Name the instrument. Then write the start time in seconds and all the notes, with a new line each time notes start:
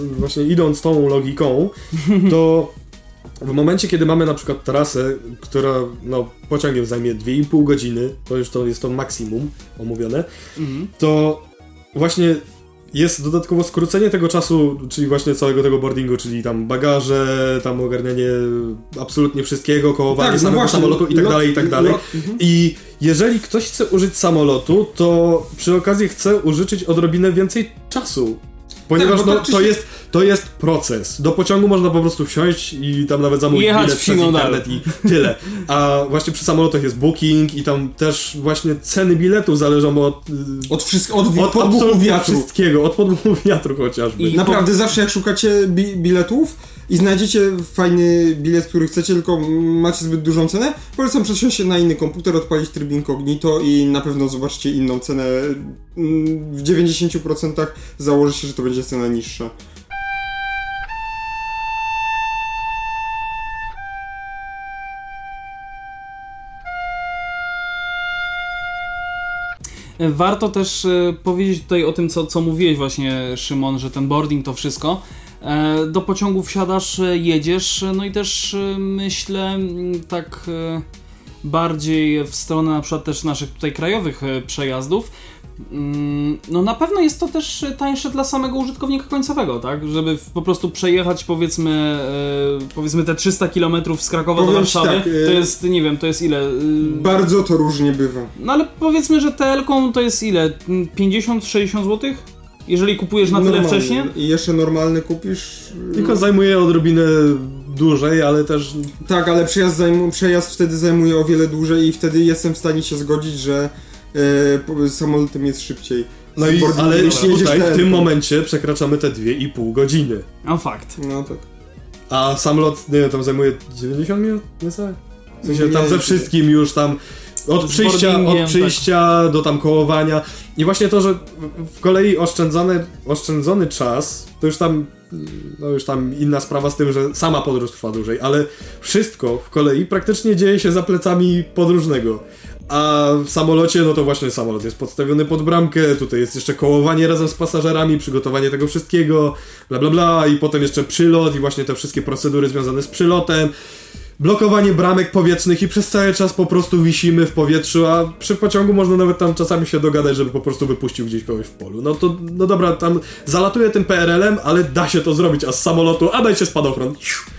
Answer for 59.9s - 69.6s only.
oboe
59.90 G5
60.88 A5
63.75 G5
66.64 F5